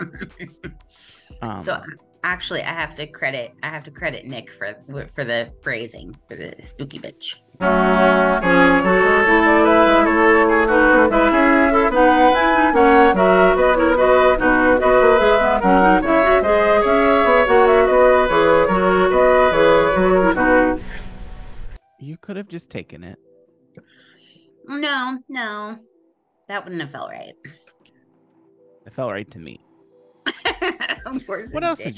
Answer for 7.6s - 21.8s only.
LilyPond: <<
  \new Staff \with { instrumentName = "flute" } { \time 4/4 \tempo 4 = 146 fis'2 cis''2~ | cis''8 d''8 e''4 cis''4. b'8~ | b'8 e''2 fis''4 gis''8~ | gis''8 fis''4 e''4 dis''8 cis''8 dis''8~ |
dis''8 b'4 dis''4 e''4 fis''8~ | fis''8 e''4 dis''4 e''4. | fis''8 e''8 dis''4 cis''2 | dis''4 cis''2 b'4 | }
  \new Staff \with { instrumentName = "oboe" } { \time 4/4 cis'2 gis'4 a'4~ | a'4 b'4 a'4 gis'8 fis'8~ | fis'8 b'8 gis'4 e'8 b'4.~ | b'8 cis''4 ais'4 b'8 ais'8 b'8~ |
b'8 fis'4 b'2 ais'8~ | ais'8 cis''4 c''4 cis''4.~ | cis''4 b'2 ais'4 | b'2~ b'8 ais'8 fis'4 | }
  \new Staff \with { instrumentName = "clarinet" } { \time 4/4 a2 cis'4 fis'4 | e'2.~ e'8 dis'8~ | dis'8 e'4. a'8 dis'4 e'8 | dis'8 cis'4 fis'4. e'8 fis'8~ |
fis'8 dis'4 fis'4 gis'8 b8 cis'8 | dis'8 e'8 fis'8 gis'2~ gis'8 | fis'2 gis'4 fis'4~ | fis'4 gis'4 fis'8. e'16 dis'4 | }
  \new Staff \with { instrumentName = "bassoon" } { \time 4/4 fis2 f4 fis8 gis8 | a4. gis8 a2 | b16 a16 gis8 cis'4. b4 e'8~ | e'8 ais4 fis4 b4.~ |
b8 b,4 b8 ais8 gis4 fis8~ | fis8 cis4 gis4 cis'4 b8 | ais4 b4 e4 fis4 | b4 e4 fis4 b,4 | }
>>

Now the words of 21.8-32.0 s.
You could have just taken it. No, no, that wouldn't have felt right. It felt right to me. what else did.